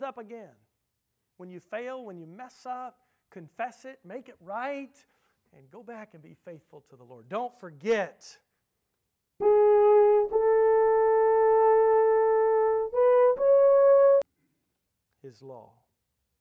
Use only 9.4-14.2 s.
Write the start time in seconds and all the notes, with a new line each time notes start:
9.40 G#4
10.31 A4
12.92 B4
13.37 C#5